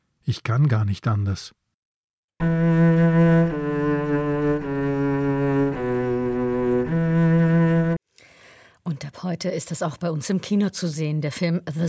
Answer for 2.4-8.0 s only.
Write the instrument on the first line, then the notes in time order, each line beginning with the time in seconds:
cello
2.40 E3
3.50 D3
4.62 C#3
5.75 B2
6.85 E3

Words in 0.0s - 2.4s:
Ich kann gar nicht anders.